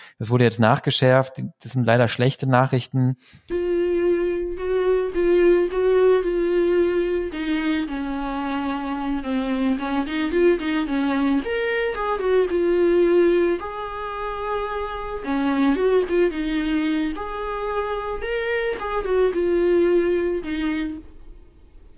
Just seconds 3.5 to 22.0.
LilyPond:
\new Staff \with { instrumentName = "viola" } { \time 4/4 \tempo 4 = 110 f'2 fis'4 f'4 | fis'4 f'2 dis'4 | cis'2~ cis'8 c'4 cis'8 | dis'8 f'8 dis'8 cis'4 ais'4 gis'8 |
fis'8 f'2 gis'4.~ | gis'4. cis'4 fis'8 f'8 dis'8~ | dis'4 gis'2 ais'4 | gis'8 fis'8 f'2 dis'4 | }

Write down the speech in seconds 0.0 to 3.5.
Das wurde jetzt nachgeschärft. Das sind leider schlechte Nachrichten.